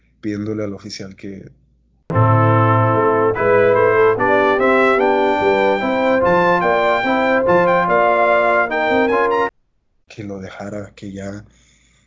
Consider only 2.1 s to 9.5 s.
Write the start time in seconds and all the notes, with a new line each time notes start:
2.10 A2 C4 E4 A4
2.94 A3
3.34 G#3 E4 B4
3.74 A3 C5
3.95 A4
4.16 B3 D4 G4 D5
4.58 C4 E5
4.96 B3 D4 G5
5.40 G3 B4
5.79 C4 E4 C5
6.20 F3 F4 A5
6.60 A#3 D5 G5
7.03 C4 E4 C5
7.45 F3 F4 A5
7.66 G5
7.86 A#3 D5 F5
8.68 D#4 A#4 G5
8.89 C4
9.08 C#4 F4 G#5
9.30 A#5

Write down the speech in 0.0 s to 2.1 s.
pidiéndole al oficial que,